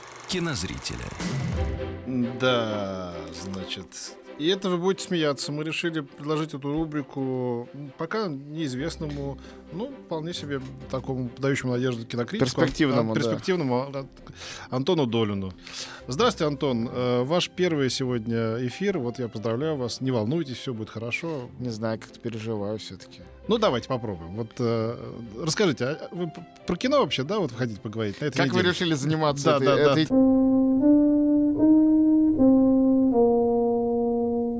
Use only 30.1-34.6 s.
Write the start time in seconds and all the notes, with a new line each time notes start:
30.10 C4
30.80 D4
31.58 D#4
32.37 C4
33.11 A#3